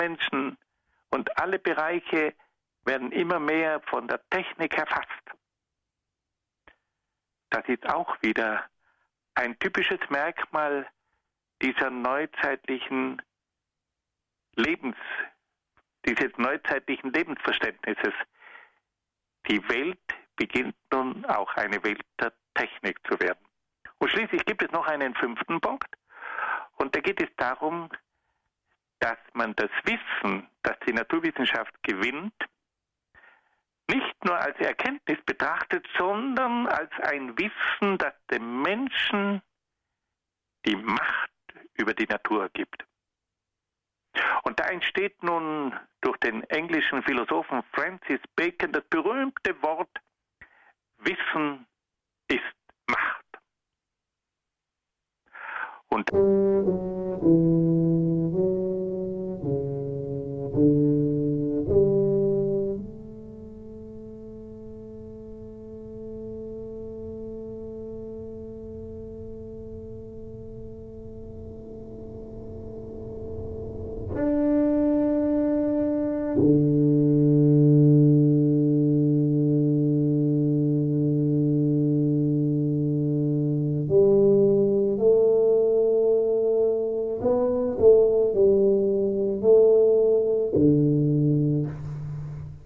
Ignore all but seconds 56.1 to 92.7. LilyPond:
\new Staff \with { instrumentName = "tuba" } { \time 4/4 \tempo 4 = 54 g8 fis8 e4 fis4 cis4 | d4 g4 a2~ | a1~ | a1~ |
a16 d'2 d4.~ d16~ | d1~ | d4 g4 a2 | b8 a8 g4 a4 d4 | }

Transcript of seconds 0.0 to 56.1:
Menschen und alle Bereiche werden immer mehr von der Technik erfasst. Das ist auch wieder ein typisches Merkmal dieser neuzeitlichen Lebens, dieses neuzeitlichen Lebensverständnisses. Die Welt beginnt nun auch eine Welt der Technik zu werden. Und schließlich gibt es noch einen fünften Punkt. Und da geht es darum, dass man das Wissen, das die Naturwissenschaft gewinnt, nicht nur als Erkenntnis betrachtet, sondern als ein Wissen, das dem Menschen die Macht über die Natur gibt. Und da entsteht nun durch den englischen Philosophen Francis Bacon das berühmte Wort Wissen ist Macht. Und